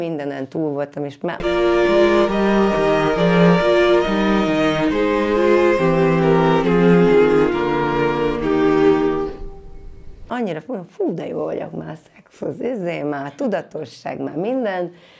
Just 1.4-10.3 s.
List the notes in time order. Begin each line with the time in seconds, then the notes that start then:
1.40 A#3 F4 A#4 D5
1.88 G#3
2.28 G3 G4 D#5
2.76 D#3
3.15 F3 G#4 D5
3.60 A#3 F4
4.00 D#4 D#5
4.06 G3
4.47 D#3
4.90 G#3 G#4 C5
5.35 F4
5.77 E3 C4 G4
6.22 A#4
6.62 F3 F4 G#4
7.10 D#3
7.52 D3 A#3 A#4
8.39 D#3 D#4 G4